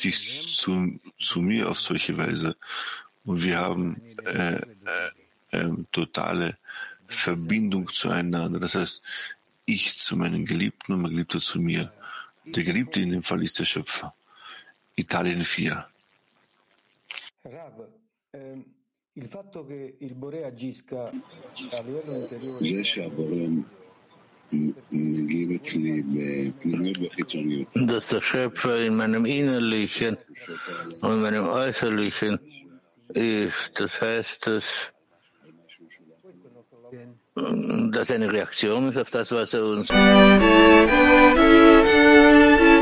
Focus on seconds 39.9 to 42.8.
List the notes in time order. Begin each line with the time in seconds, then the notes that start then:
39.90 G3 B3 D5 F#5
40.14 G5
40.38 A3 E4 C#5 A5
40.85 B3 D4 B4 G5
41.35 C#4 E4 A4 E5
41.84 D4 F#5
42.33 A5
42.58 C#4 E4